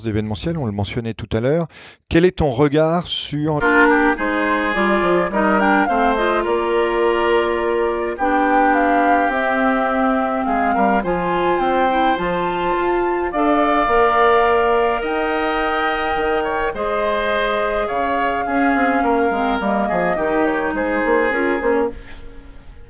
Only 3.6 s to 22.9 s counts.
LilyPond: <<
  \new Staff \with { instrumentName = "flute" } { \time 4/4 \tempo 4 = 105 ais'4 c''4 d''4 dis''8 g''8 | f''8 dis''8 d''2. | g''4 f''4 e''2 | f''4 gis''4 g''4 a''4~ |
a''4 f''2. | g''2. dis''4~ | dis''4 f''2. | dis''4. cis''8 c''4 ais'8 c''16 cis''16 | }
  \new Staff \with { instrumentName = "oboe" } { \time 4/4 f'8 g'8 gis'2 ais'4 | c''4 ais'2. | g'1 | gis'8 ais'8 c''2.~ |
c''4 d''2. | dis''2~ dis''8 cis''8 c''4~ | c''4 cis''4 gis'4 ais'4~ | ais'8 gis'8 g'4 gis'2 | }
  \new Staff \with { instrumentName = "clarinet" } { \time 4/4 d'4 dis'4 f'4 dis'8 d'8 | c'8 f'2.~ f'8 | d'2 c'2~ | c'4 f'4. e'8 f'4~ |
f'4 a'4 ais'2~ | ais'2. gis'4~ | gis'2 cis'4. c'8 | ais4 dis'2 f'8 cis'8 | }
  \new Staff \with { instrumentName = "bassoon" } { \time 4/4 ais4 gis4 g8 f8 g4 | a4 ais2. | b2 c'2 | gis8 g8 f4 c'4 f4 |
f'4 d'4 ais2 | dis'2 dis4 gis4~ | gis4 cis4 cis'8 c'8 ais8 gis8 | g8 f8 dis4 gis8 ais8 cis'8 ais8 | }
>>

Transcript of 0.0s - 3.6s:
d'événementiel, on le mentionnait tout à l'heure. Quel est ton regard sur